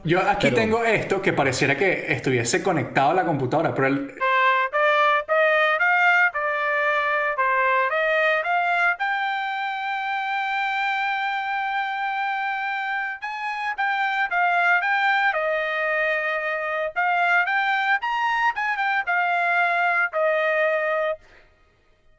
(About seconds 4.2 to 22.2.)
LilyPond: \new Staff \with { instrumentName = "trumpet" } { \time 4/4 \tempo 4 = 113 c''4 d''4 dis''4 f''4 | d''2 c''4 dis''4 | f''4 g''2.~ | g''1~ |
g''4 gis''4 g''4 f''4 | g''4 dis''2. | f''4 g''4 ais''4 gis''8 g''8 | f''2 dis''2 | }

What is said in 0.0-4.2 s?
Yo aquí Pero- tengo esto que pareciera que estuviese conectado a la computadora, pero el-